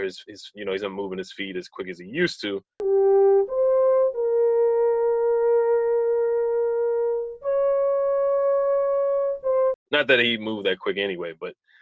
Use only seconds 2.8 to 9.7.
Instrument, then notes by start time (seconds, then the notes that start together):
horn
2.80 G4
3.47 C5
4.14 A#4
7.41 C#5
9.42 C5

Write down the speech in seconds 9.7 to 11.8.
Not that he moved that quick anyway, but